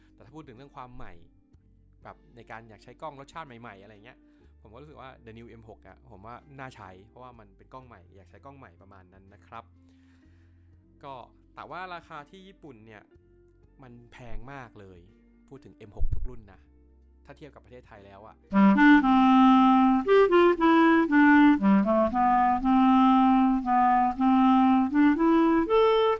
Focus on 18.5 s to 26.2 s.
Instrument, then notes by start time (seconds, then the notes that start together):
clarinet
18.52 G3
18.75 D4
19.01 C4
20.05 G4
20.28 F4
20.57 E4
21.07 D4
21.58 G3
21.84 A3
22.10 B3
22.60 C4
23.62 B3
24.16 C4
24.90 D4
25.15 E4
25.66 A4